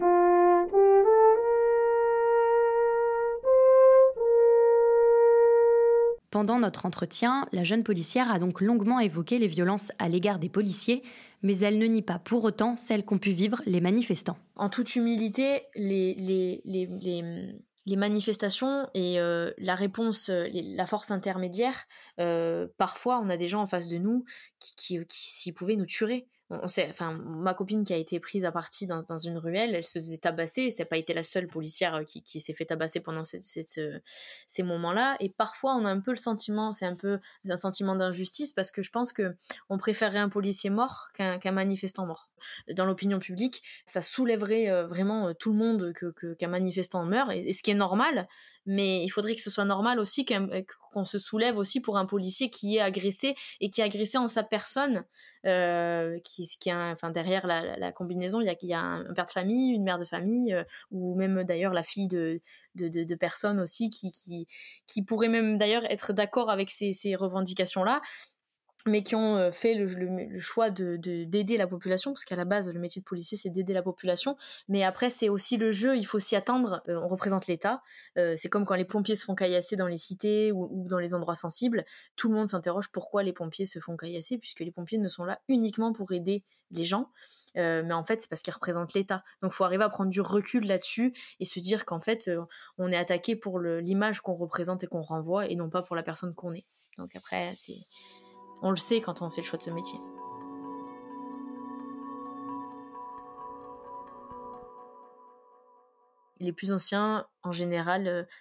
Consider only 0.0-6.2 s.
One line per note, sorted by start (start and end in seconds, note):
0.00 0.68 F4
0.72 1.03 G4
1.03 1.35 A4
1.35 3.42 A#4
3.43 4.12 C5
4.16 6.18 A#4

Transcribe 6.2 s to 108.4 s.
Pendant notre entretien, la jeune policière a donc longuement évoqué les violences à l'égard des policiers, mais elle ne nie pas pour autant celles qu'ont pu vivre les manifestants. En toute humilité, les, les, les, les les manifestations et euh, la réponse, euh, la force intermédiaire, euh, parfois on a des gens en face de nous qui, qui, qui s'ils pouvaient nous tuer. On sait, enfin, ma copine qui a été prise à partie dans, dans une ruelle, elle se faisait tabasser. N'a pas été la seule policière euh, qui, qui s'est fait tabasser pendant ces, ces, moments-là. Et parfois, on a un peu le sentiment, c'est un peu un sentiment d'injustice parce que je pense que on préférerait un policier mort qu'un manifestant mort. Dans l'opinion publique, ça soulèverait euh, vraiment euh, tout le monde que qu'un manifestant meure, et, ce qui est normal. Mais il faudrait que ce soit normal aussi qu'on se soulève aussi pour un policier qui est agressé et qui est agressé en sa personne, euh, qui, qui a, enfin derrière la, la, combinaison, il y a, il y a un père de famille, une mère de famille, euh, ou même d'ailleurs la fille de, de, de, de, personnes aussi qui, qui, qui pourraient même d'ailleurs être d'accord avec ces, ces revendications-là mais qui ont euh, fait le, le, choix de d'aider la population parce qu'à la base le métier de policier c'est d'aider la population. Mais après c'est aussi le jeu il faut s'y attendre. Euh, on représente l'État. Euh, c'est comme quand les pompiers se font caillasser dans les cités ou, ou dans les endroits sensibles. Tout le monde s'interroge pourquoi les pompiers se font caillasser puisque les pompiers ne sont là uniquement pour aider les gens. Mais en fait c'est parce qu'ils représentent l'État. Donc faut arriver à prendre du recul là-dessus et se dire qu'en fait on est attaqué pour l'image qu'on représente et qu'on renvoie et non pas pour la personne qu'on est. Donc après c'est on le sait quand on fait le choix de ce métier. les plus anciens en général euh,